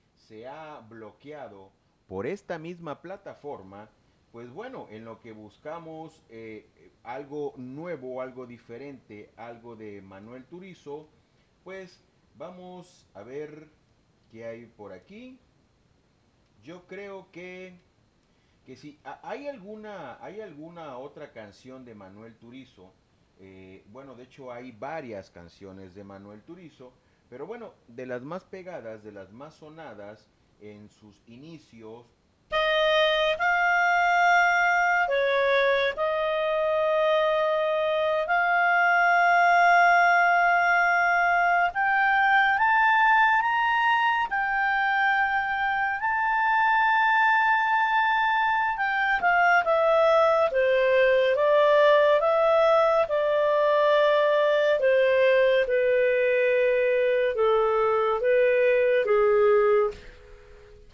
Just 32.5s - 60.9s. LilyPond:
\new Staff \with { instrumentName = "clarinet" } { \time 4/4 \tempo 4 = 70 dis''4 f''2 cis''4 | dis''2~ dis''8. f''4~ f''16~ | f''2~ f''8. g''4 a''16~ | a''8. ais''4 g''2 a''16~ |
a''2. g''8 f''8 | e''4 c''4 d''4 e''4 | d''2 c''4 b'4~ | b'4 a'4 b'4 gis'4 | }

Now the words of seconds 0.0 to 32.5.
se ha bloqueado por esta misma plataforma, pues bueno, en lo que buscamos eh, algo nuevo, algo diferente, algo de Manuel Turizo, pues vamos a ver qué hay por aquí. Yo creo que, que si hay alguna, hay alguna otra canción de Manuel Turizo, eh, bueno, de hecho hay varias canciones de Manuel Turizo, pero bueno, de las más pegadas, de las más sonadas en sus inicios,